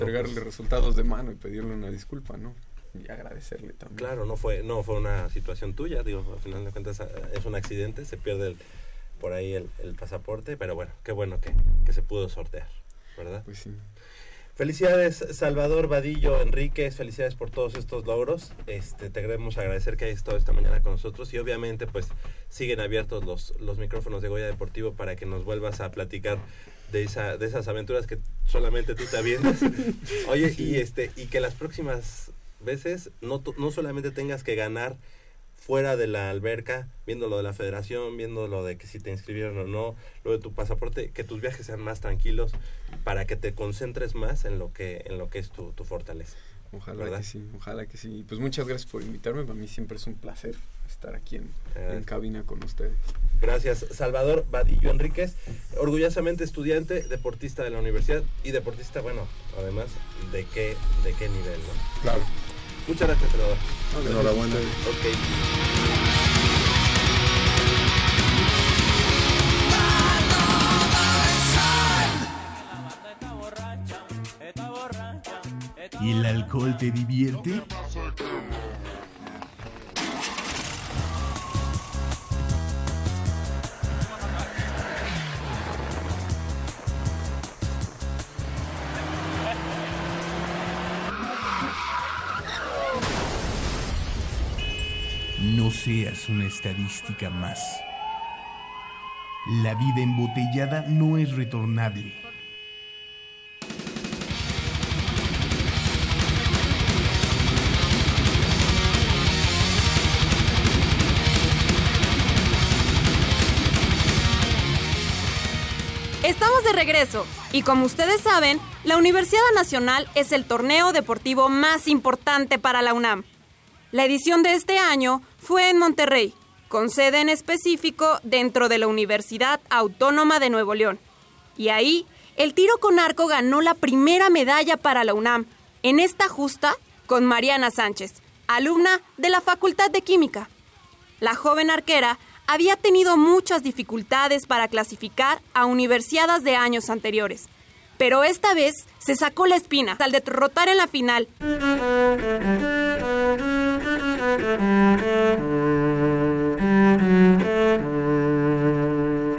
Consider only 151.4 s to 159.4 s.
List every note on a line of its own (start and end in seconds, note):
151.40 151.60 D4
151.60 151.78 C#4
151.78 152.18 B3
152.20 152.40 A3
152.43 152.59 G3
152.59 152.99 D4
153.00 153.39 B3
153.39 153.79 C#4
153.83 153.99 D4
153.99 154.18 C#4
154.18 154.38 B3
154.41 154.59 A3
154.59 154.99 G3
155.00 155.37 A3
155.37 156.57 D3
156.59 156.99 G3
156.99 157.39 F#3
157.43 157.79 A3
157.79 159.38 D3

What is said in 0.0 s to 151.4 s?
entregarle pues, resultados de mano y pedirle una disculpa, ¿no? Y agradecerle también. Claro, no fue, no fue una situación tuya, digo, al final de cuentas eh, es un accidente, se pierde el- por ahí el, el pasaporte, pero bueno, qué bueno que, que se pudo sortear, ¿verdad? Pues sí. Felicidades Salvador Vadillo Enríquez, felicidades por todos estos logros. Este, te queremos agradecer que hayas estado esta mañana con nosotros y obviamente pues siguen abiertos los, los micrófonos de Goya Deportivo para que nos vuelvas a platicar de esa de esas aventuras que solamente tú te avientas. Oye, y este y que las próximas veces no tu- no solamente tengas que ganar fuera de la alberca, viendo lo de la federación, viendo lo de que si te inscribieron o no, lo de tu pasaporte, que tus viajes sean más tranquilos para que te concentres más en lo que en lo que es tu, tu fortaleza. Ojalá ¿Verdad? que sí, ojalá que sí. Pues muchas gracias por invitarme. Para mí siempre es un placer estar aquí en, en cabina con ustedes. Gracias, Salvador Vadillo Enríquez, orgullosamente estudiante, deportista de la universidad y deportista, bueno, además, ¿de qué, de qué nivel, no? Claro. Muchas gracias, Salvador. A Enhorabuena. Ok. ¿Y el alcohol te divierte? Seas una estadística más. La vida embotellada no es retornable. Estamos de regreso y como ustedes saben, la Universidad Nacional es el torneo deportivo más importante para la UNAM. La edición de este año fue en Monterrey, con sede en específico dentro de la Universidad Autónoma de Nuevo León. Y ahí, el tiro con arco ganó la primera medalla para la UNAM, en esta justa con Mariana Sánchez, alumna de la Facultad de Química. La joven arquera había tenido muchas dificultades para clasificar a universidades de años anteriores, pero esta vez se sacó la espina al derrotar en la final